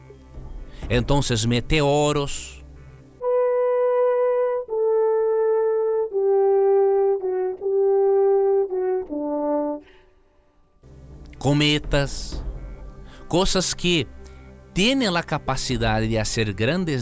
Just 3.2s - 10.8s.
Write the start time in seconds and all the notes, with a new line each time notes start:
3.20 B4
4.68 A4
6.11 G4
7.20 F#4
7.61 G4
8.69 F#4
9.09 D4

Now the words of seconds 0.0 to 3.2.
Então, meteoros,